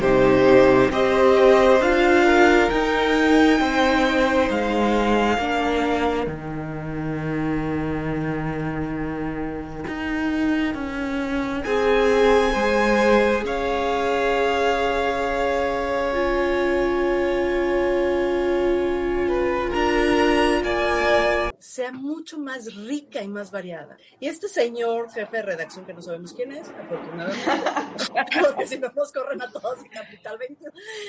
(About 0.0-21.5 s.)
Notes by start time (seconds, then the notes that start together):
0.00 C3 D#4 G4 C5
0.90 C4 G4 C5 D#5
1.79 D4 F4 F5
2.25 A#4
2.69 D#4 G5
3.60 C4 C5
4.49 G#3 F5
5.37 A#3 D4 A#4
6.26 D#3 D#4 G5
9.87 D#4
10.74 C#4
11.63 C4 G#4 G#5
12.52 G#3 G#4 C5
13.43 C#4 C#5 F5
16.12 F4 G#5
19.28 B4
19.69 D4 A#4 A#5
20.62 A#3 D5 G#5